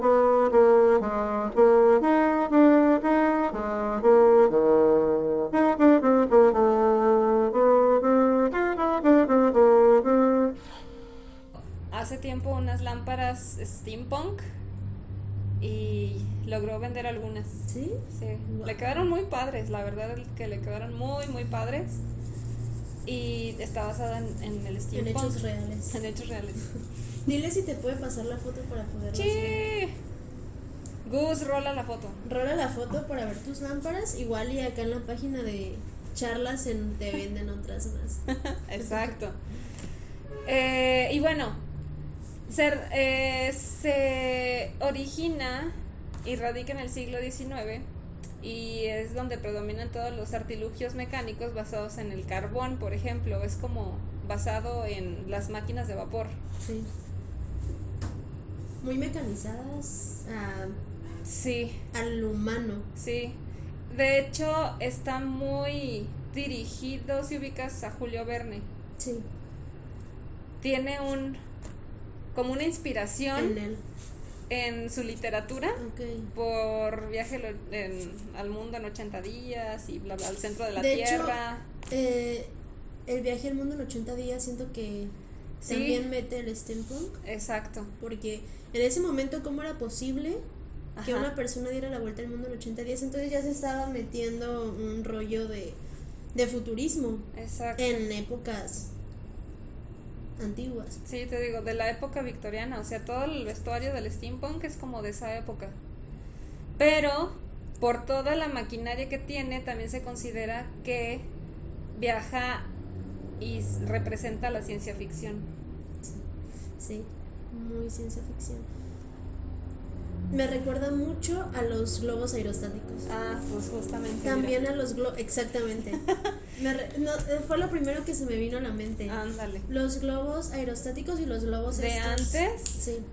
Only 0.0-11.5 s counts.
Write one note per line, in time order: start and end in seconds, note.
0.00 0.50 B3
0.51 1.00 A#3
1.00 1.50 G#3
1.55 2.00 A#3
2.00 2.50 D#4
2.50 3.00 D4
3.02 3.52 D#4
3.52 4.01 G#3
4.01 4.49 A#3
4.49 5.49 D#3
5.52 5.77 D#4
5.78 6.01 D4
6.01 6.26 C4
6.30 6.52 A#3
6.52 7.52 A3
7.52 8.01 B3
8.01 8.51 C4
8.51 8.76 F4
8.76 9.01 E4
9.02 9.27 D4
9.27 9.52 C4
9.53 10.03 A#3
10.03 10.53 C4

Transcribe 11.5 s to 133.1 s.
hace tiempo unas lámparas steampunk y logró vender algunas. ¿Sí? Sí, Wow. le quedaron muy padres, la verdad es que le quedaron muy, muy padres. Y está basada en, en el En steampunk. hechos reales. En hechos reales. Dile si te puede pasar la foto para poderla ver. Sí. Gus, rola la foto. Rola la foto para ver tus lámparas, igual y acá en la página de charlas en te venden otras más. Exacto. Eh, y bueno, se, eh, se origina y radica en el siglo XIX y es donde predominan todos los artilugios mecánicos basados en el carbón, por ejemplo. Es como basado en las máquinas de vapor. Sí. Muy mecanizadas a- Sí, al humano. sí. De hecho, está muy dirigido, si ubicas a Julio Verne. Sí, Tiene un como una inspiración en él. en su literatura por viaje en- al mundo en 80 días y bla bla al centro de la De hecho, tierra. Eh, el viaje al mundo en 80 días siento que Sí. también mete el steampunk. Exacto. Porque en ese momento, ¿cómo era posible que Ajá. una persona diera la vuelta al mundo en 80 días? Entonces ya se estaba metiendo un rollo de, de futurismo Exacto. en épocas antiguas. Sí, te digo, de la época victoriana, o sea, todo el vestuario del steampunk es como de esa época. Pero por toda la maquinaria que tiene, también se considera que viaja y representa la ciencia ficción. Sí, muy ciencia ficción. Me recuerda mucho a los globos aerostáticos. Ah, pues justamente. También a los globos, exactamente. Me re- no, eh, fue lo primero que se me vino a la mente. Ándale. Los globos aerostáticos y los globos ¿De estos- antes? Sí,